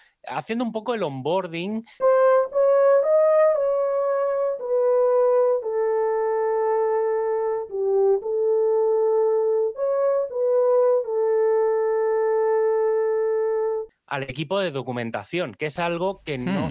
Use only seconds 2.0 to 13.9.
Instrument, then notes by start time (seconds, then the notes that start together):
horn
2.00 C5
2.51 C#5
3.03 D#5
3.55 C#5
4.59 B4
5.62 A4
7.69 G4
8.22 A4
9.75 C#5
10.29 B4
11.04 A4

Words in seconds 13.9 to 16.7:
al equipo de documentación, que es algo que, no hmm.